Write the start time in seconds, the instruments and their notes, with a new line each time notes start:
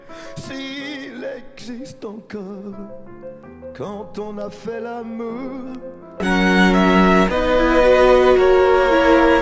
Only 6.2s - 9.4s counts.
6.20 cello F#3, viola C#4, violin A#4 F#5
6.73 violin E5
7.28 cello B3, viola D#4, violin B4 D#5
7.57 viola E4
7.82 viola F#4
8.36 cello A#3, violin A#4 C#5
8.89 viola E4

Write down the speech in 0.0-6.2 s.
s'il existe encore. Quand on a fait l'amour,